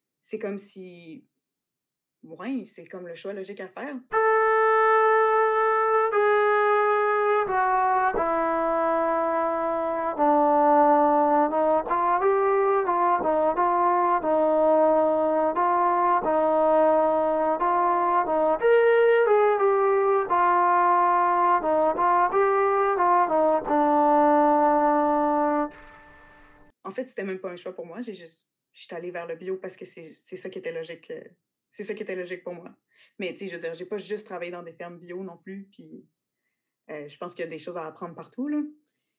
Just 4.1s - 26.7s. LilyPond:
\new Staff \with { instrumentName = "trombone" } { \time 4/4 \tempo 4 = 89 a'2. gis'4~ | gis'4 fis'4 e'2~ | e'4 d'2 dis'8 f'8 | g'4 f'8 dis'8 f'4 dis'4~ |
dis'4 f'4 dis'2 | f'4 dis'8 ais'4 gis'8 g'4 | f'2 dis'8 f'8 g'4 | f'8 dis'8 d'2. | }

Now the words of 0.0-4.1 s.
c'est comme si. Ouais, c'est comme le choix logique à faire.